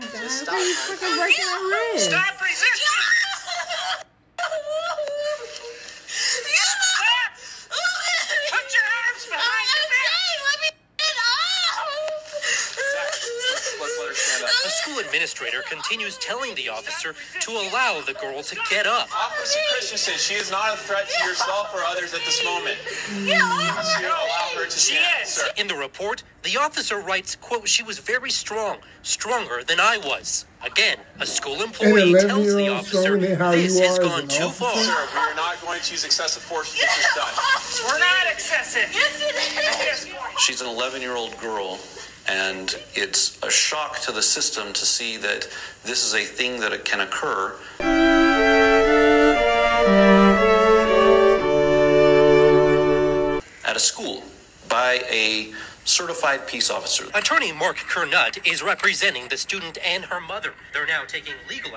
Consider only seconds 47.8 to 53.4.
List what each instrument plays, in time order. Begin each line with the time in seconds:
47.80 cello C#4, viola E4, violin E5 G5
48.35 viola A4
48.84 cello D4, violin F5
49.35 cello A#3, viola A#4, violin D5
49.85 cello G3, violin E5
50.35 cello A3, viola A4, violin C#5
50.88 viola G4, violin D5
51.38 cello D3, viola F#4, violin A4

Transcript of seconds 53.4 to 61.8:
at a school by a certified peace officer. Attorney Mark Curnutt is representing the student and her mother. They're now taking legal